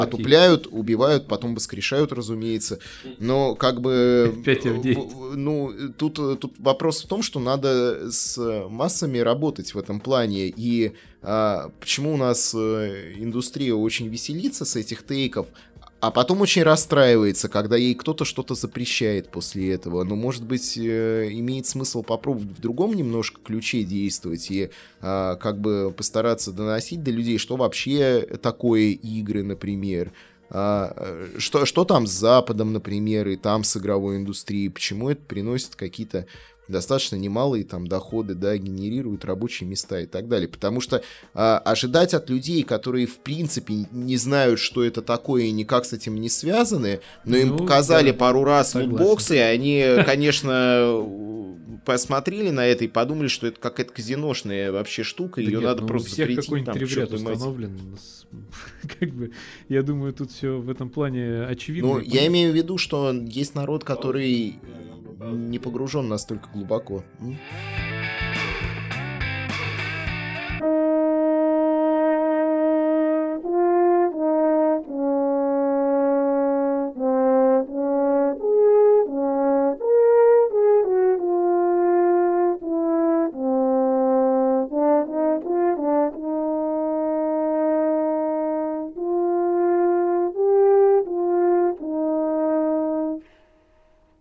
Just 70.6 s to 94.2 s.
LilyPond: \new Staff \with { instrumentName = "horn" } { \time 4/4 \tempo 4 = 85 dis'1 | f'4 dis'4 cis'2~ | cis'4 c'4 cis'4 gis'4 | cis'4 ais'4 gis'8 fis'8 f'4~ |
f'4 e'4 c'2 | d'8 dis'8 f'8 d'8 dis'2~ | dis'2 f'2 | g'4 f'4 dis'2 | }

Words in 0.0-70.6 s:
отупляют, убивают, потом воскрешают, разумеется. Но как бы... Ну, тут, тут вопрос в том, что надо с массами работать в этом плане. И а, почему у нас индустрия очень веселится с этих тейков, а потом очень расстраивается, когда ей кто-то что-то запрещает после этого. Но, может быть, э, имеет смысл попробовать в другом немножко ключе действовать и а, как бы постараться доносить до людей, что вообще такое игры, например. А, э, что, что там с Западом, например, и там с игровой индустрией, почему это приносит какие-то достаточно немалые там доходы, да, генерируют рабочие места и так далее. Потому что а, ожидать от людей, которые в принципе не знают, что это такое и никак с этим не связаны, но им Ну, показали да, пару раз согласен. лутбоксы, и они, конечно, посмотрели на это и подумали, что это какая-то казиношная вообще штука, Да ее нет, надо ну, просто всех какой-нибудь матери. установлен. Как бы, я думаю, тут все в этом плане очевидно. Ну, я имею в виду, что есть народ, который не погружен настолько глубоко.